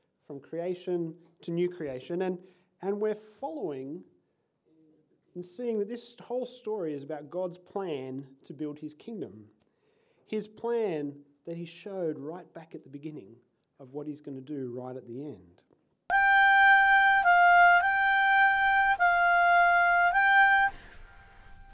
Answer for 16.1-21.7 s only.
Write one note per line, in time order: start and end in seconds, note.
16.10 17.23 G5
17.23 17.81 F5
17.81 18.96 G5
18.98 20.12 F5
20.12 20.70 G5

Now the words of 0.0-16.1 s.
from creation to new creation. And, and we're following and seeing that this whole story is about God's plan to build his kingdom. His plan that he showed right back at the beginning of what he's going to do right at the end.